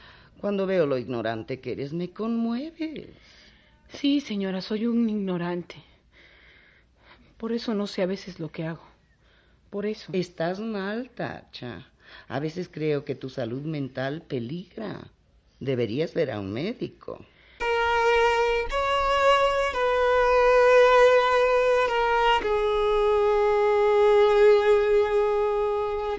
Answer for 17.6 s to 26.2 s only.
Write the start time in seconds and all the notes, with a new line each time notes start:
17.60 A#4
18.70 C#5
19.73 B4
21.88 A#4
22.42 G#4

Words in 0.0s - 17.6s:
cuando veo lo ignorante que eres, me conmueves. Sí, señora, soy un ignorante. Por eso no sé a veces lo que hago. Por eso. Estás mal, Tacha. A veces creo que tu salud mental peligra. Deberías ver a un médico.